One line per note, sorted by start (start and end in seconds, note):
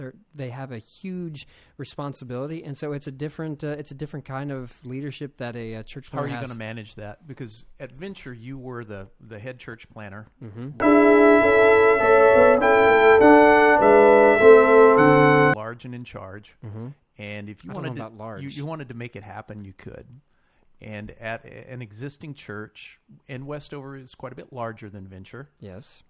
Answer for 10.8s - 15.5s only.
10.80 11.41 D4
10.80 11.99 E4
10.80 11.40 G#4
10.80 12.59 E5
11.40 12.01 C#4
11.40 12.00 A4
11.99 12.30 A3
11.99 12.58 A4
11.99 12.60 C#5
12.35 12.58 B3
12.58 12.87 C#4
12.58 13.19 E4
12.58 13.77 A4
12.58 13.20 G5
12.88 13.17 A3
13.20 13.79 D4
13.20 14.39 D4
13.20 13.79 F#5
13.77 14.39 G#3
13.77 14.36 B4
13.77 14.97 E5
14.36 14.97 A3
14.36 15.54 C4
14.36 15.54 A4
14.97 15.54 D3
14.97 15.54 F#5